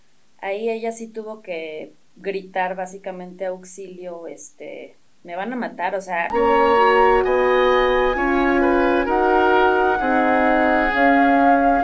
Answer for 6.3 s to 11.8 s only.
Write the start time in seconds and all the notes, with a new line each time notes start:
6.30 A#3 C#4 C#5 A#5
6.76 F#4
7.23 B3 D#5 G#5
8.14 C#4 F4 C#5
8.61 B4
9.05 D#4 F#4 A#4 F#5
9.99 C4 D#4 G#4
10.89 C#4 F5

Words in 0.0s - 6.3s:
ahí ella sí tuvo que gritar básicamente auxilio, este, me van a matar, o sea,